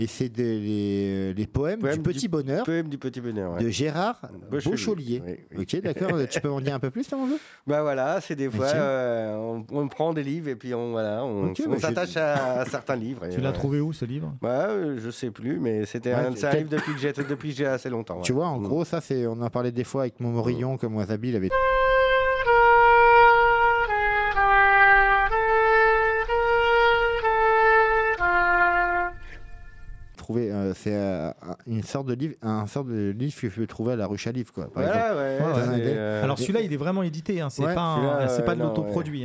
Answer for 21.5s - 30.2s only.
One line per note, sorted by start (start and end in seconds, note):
21.50 22.45 C5
22.45 23.87 A#4
23.87 24.34 G#4
24.34 25.30 G4
25.30 26.25 A4
26.28 27.22 A#4
27.22 28.17 A4
28.18 29.13 F4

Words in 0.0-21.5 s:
Et c'est les, les poèmes, Poème du Petit Bonheur Poème du petit bonheur. ouais. de Gérard Beauchelier. Beauchelier. Ok, d'accord. tu peux en dire un peu plus, là, mon vieux Bah voilà, c'est des fois, euh, on, on prend des livres et puis on, voilà, on, on bah, s'attache à, à certains livres. et Tu l'as trouvé où ce livre? Bah, euh, je sais plus, mais c'était Ouais, un, c'est un peut-être- livre depuis que j'ai depuis que j'ai assez longtemps. ouais. Tu vois, en Mm. gros, ça, c'est, on en parlait des fois avec mon Morillon, comme Wasabi, il avait